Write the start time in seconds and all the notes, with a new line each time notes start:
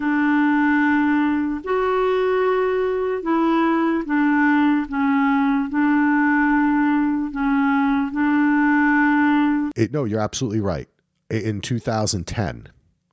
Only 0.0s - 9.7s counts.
0.00 D4
1.64 F#4
3.22 E4
4.05 D4
4.88 C#4
5.69 D4
7.31 C#4
8.11 D4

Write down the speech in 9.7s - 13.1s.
It, no, you're absolutely right in 2010.